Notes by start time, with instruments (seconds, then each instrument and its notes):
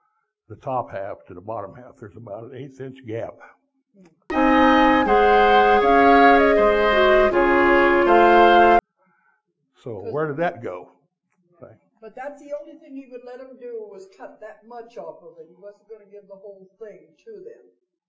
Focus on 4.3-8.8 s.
4.30 bassoon C4, clarinet D#4, oboe D#5, flute G#5
5.05 bassoon G#3, clarinet G#4, oboe C5, flute F#5
5.80 bassoon C#4, oboe C#5, flute F5
6.38 flute D#5
6.56 bassoon G#3, oboe C5
6.92 clarinet F#4
7.30 bassoon C#3, clarinet F4, oboe G#4, flute C#5
8.05 bassoon A3, oboe C5, flute F5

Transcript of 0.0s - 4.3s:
the top half to the bottom half. There's about an eighth inch gap.